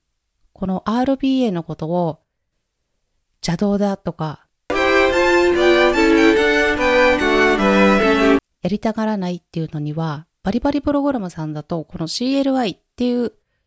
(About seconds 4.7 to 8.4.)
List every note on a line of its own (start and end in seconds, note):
4.70 5.10 E4
4.70 5.11 G4
4.70 5.55 C5
4.70 5.12 G5
5.10 5.51 F4
5.10 5.95 F4
5.10 5.52 A5
5.55 5.94 B3
5.55 5.95 D5
5.55 5.92 G5
5.92 6.35 C#4
5.92 6.36 E4
5.92 6.76 A4
5.92 6.13 A5
6.16 6.35 G5
6.35 6.77 D4
6.35 8.00 D4
6.35 6.76 F#5
6.76 7.18 B3
6.76 7.16 B4
6.76 7.18 G5
7.18 7.58 A3
7.18 7.59 F#4
7.18 7.57 F#5
7.57 7.98 G3
7.57 7.99 B4
7.57 8.39 E5
7.99 8.39 A3
7.99 8.39 C#4
7.99 8.19 A4
8.19 8.39 G4